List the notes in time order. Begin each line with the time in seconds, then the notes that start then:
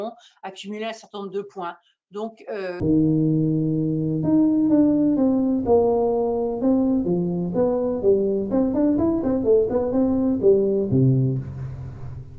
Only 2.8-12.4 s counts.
2.80 D#3
4.23 D#4
4.69 D4
5.16 C4
5.65 A#3
6.61 C4
7.05 F3
7.54 B3
8.02 G3
8.50 C4
8.74 D4
8.98 E4
9.23 C4
9.44 A3
9.69 B3
9.92 C4
10.41 G3
10.91 C3